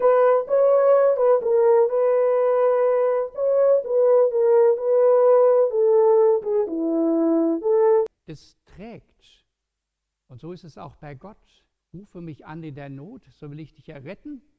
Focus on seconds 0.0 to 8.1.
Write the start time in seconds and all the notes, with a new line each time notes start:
0.00 B4
0.47 C#5
1.16 B4
1.42 A#4
1.89 B4
3.34 C#5
3.84 B4
4.31 A#4
4.77 B4
5.70 A4
6.42 G#4
6.67 E4
7.61 A4